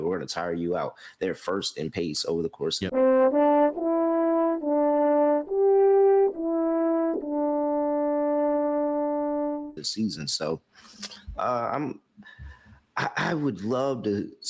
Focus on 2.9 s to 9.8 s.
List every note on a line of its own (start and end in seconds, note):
2.92 3.31 C4
3.31 3.74 D4
3.76 4.60 E4
4.60 5.46 D4
5.47 6.32 G4
6.34 7.19 E4
7.21 9.77 D4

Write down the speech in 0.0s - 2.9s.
We're going to tire you out. They're first in pace over the course yep.